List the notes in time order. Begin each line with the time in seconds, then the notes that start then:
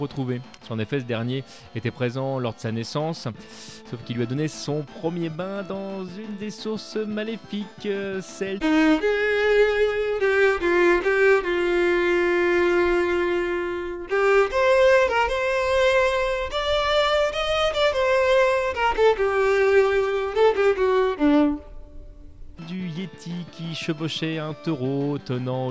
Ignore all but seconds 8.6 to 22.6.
8.61 D#4
9.01 G#4
10.19 G4
10.60 F4
11.03 G4
11.43 F4
14.09 G4
14.51 C5
15.08 A#4
15.28 C5
16.51 D5
17.32 D#5
17.73 D5
17.92 C5
18.74 A#4
18.96 A4
19.17 G4
20.34 A4
20.55 G4
20.76 F#4
21.17 D4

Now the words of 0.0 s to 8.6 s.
retrouver. En effet, ce dernier était présent lors de sa naissance, sauf qu'il lui a donné son premier bain dans une des sources maléfiques, celle